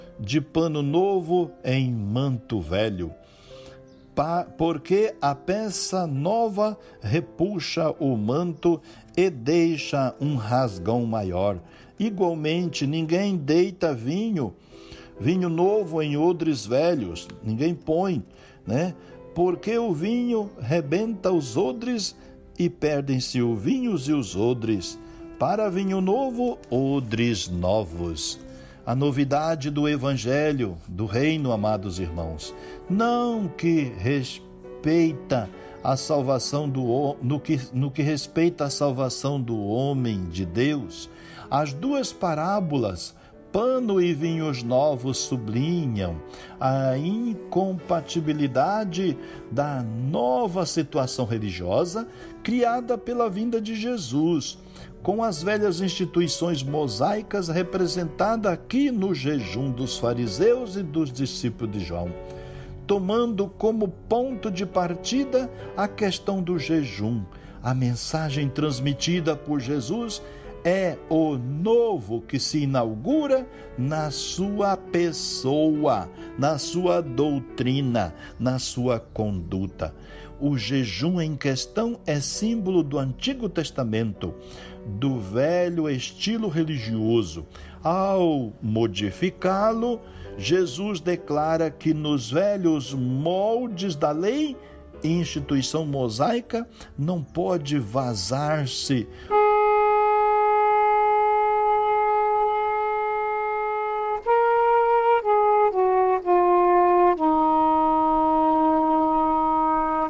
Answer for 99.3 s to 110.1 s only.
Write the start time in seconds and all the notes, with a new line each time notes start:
99.30 G#4
104.25 A#4
105.21 G#4
105.70 F#4
106.22 F4
107.15 D#4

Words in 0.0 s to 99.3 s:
de pano novo em manto velho, porque a peça nova repuxa o manto e deixa um rasgão maior. Igualmente, ninguém deita vinho, vinho novo em odres velhos, ninguém põe, né? Porque o vinho rebenta os odres e perdem-se os vinhos e os odres. Para vinho novo, odres novos. A novidade do Evangelho, do Reino, amados irmãos, não que respeita a salvação do no que, no que respeita a salvação do homem de Deus, as duas parábolas pano e vinhos novos sublinham a incompatibilidade da nova situação religiosa criada pela vinda de Jesus, com as velhas instituições mosaicas representadas aqui no jejum dos fariseus e dos discípulos de João, tomando como ponto de partida a questão do jejum. A mensagem transmitida por Jesus é o novo que se inaugura na sua pessoa, na sua doutrina, na sua conduta. O jejum em questão é símbolo do Antigo Testamento, do velho estilo religioso. Ao modificá-lo, Jesus declara que nos velhos moldes da lei, instituição mosaica, não pode vazar-se